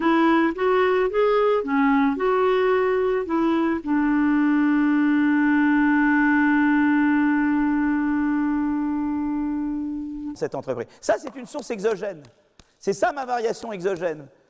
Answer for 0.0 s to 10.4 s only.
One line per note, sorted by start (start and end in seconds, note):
0.00 0.53 E4
0.55 1.10 F#4
1.10 1.63 G#4
1.63 2.16 C#4
2.16 3.25 F#4
3.25 3.80 E4
3.83 10.35 D4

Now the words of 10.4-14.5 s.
cette entreprise. Ça, c'est une source exogène. C'est ça ma variation exogène.